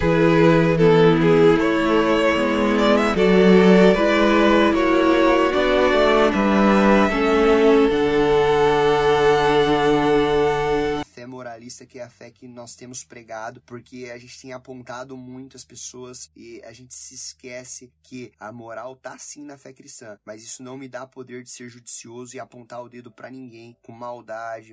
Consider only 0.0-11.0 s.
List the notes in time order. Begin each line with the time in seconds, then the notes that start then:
0.00 E3 E4 G#4 B4
0.77 B3 E4 A4
1.21 G#4
1.56 A3 C#5
2.35 G#3 B3
2.77 D5
2.96 E5
3.15 F#3 F#4 A4 D5
3.94 G#3 E4 B4
4.72 A#3 F#4 C#5
5.52 B3 D4 D5
5.92 A3
6.32 G3 B4 E5
7.09 A3 C#4 A4
7.89 D3 D4 F#5